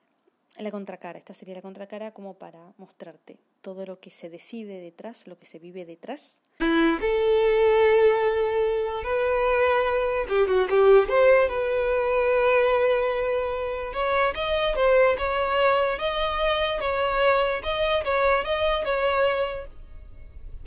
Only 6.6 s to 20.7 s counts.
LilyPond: \new Staff \with { instrumentName = "violin" } { \time 4/4 \tempo 4 = 147 e'4 a'2.~ | a'2 b'2~ | b'4 g'8 fis'8 g'4 c''4 | b'1~ |
b'2 cis''4 dis''4 | c''4 cis''2 dis''4~ | dis''4 cis''2 dis''4 | cis''4 dis''4 cis''2 | }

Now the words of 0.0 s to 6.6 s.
la contracara, esta sería la contracara como para mostrarte todo lo que se decide detrás, lo que se vive detrás,